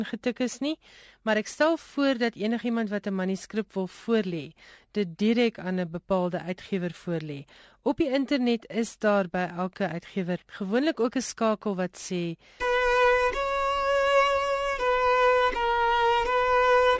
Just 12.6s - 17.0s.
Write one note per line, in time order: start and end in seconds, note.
12.60 13.32 B4
13.33 14.79 C#5
14.79 15.52 B4
15.54 16.25 A#4
16.25 16.98 B4